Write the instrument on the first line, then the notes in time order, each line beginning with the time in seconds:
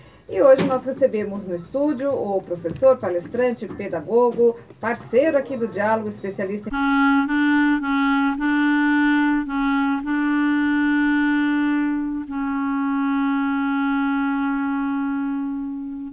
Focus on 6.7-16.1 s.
clarinet
6.71 C#4
7.27 D4
7.80 C#4
8.37 D4
9.46 C#4
10.03 D4
12.27 C#4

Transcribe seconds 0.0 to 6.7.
E hoje nós recebemos no estúdio o professor, palestrante, pedagogo, parceiro aqui do Diálogo, especialista